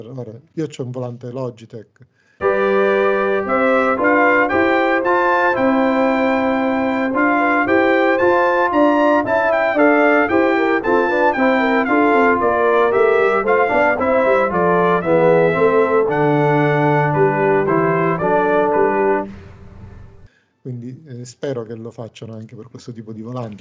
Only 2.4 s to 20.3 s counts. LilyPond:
<<
  \new Staff \with { instrumentName = "trumpet" } { \time 4/4 \tempo 4 = 114 d''2 e''4 f''4 | g''4 a''4 g''2~ | g''4 f''4 g''4 a''4 | ais''4 a''8 g''8 f''4 g''4 |
a''4 g''4 f''4 d''4 | e''4 f''4 e''4 d''4 | e''2 fis''2 | b'4 c''4 d''4 b'4 | }
  \new Staff \with { instrumentName = "horn" } { \time 4/4 b'2 c''4 b'4 | c''1~ | c''4. b'8 c''2 | d''4 e''4 d''4 c''8 ais'8 |
a'8 b'8 c''8 ais'8 a'4 ais'4~ | ais'4 c''8 d''8 c''4 a'4 | gis'4 a'2. | g'2 a'4. g'8 | }
  \new Staff \with { instrumentName = "trombone" } { \time 4/4 g'2. f'4 | g'4 f'4 e'2~ | e'4 f'4 g'4 f'4~ | f'4 e'4 a'4 g'4 |
c'8 d'8 e'4 f'2 | g'4 f'8 d'8 e'4 f'4 | b4 c'4 d'2~ | d'4 e'4 d'2 | }
  \new Staff \with { instrumentName = "tuba" } { \time 4/4 g2 c'4 d'4 | e'4 f'4 c'2~ | c'4 d'4 e'4 f'4 | d'4 cis'4 d'4 e'4 |
f'4 c'4 d'8 c'8 ais4 | a8 g8 a8 b8 c'8 g8 f4 | e4 a4 d2 | g4 e4 fis4 g4 | }
>>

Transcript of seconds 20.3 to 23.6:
quindi eh, spero che lo facciano anche per questo tipo di volante.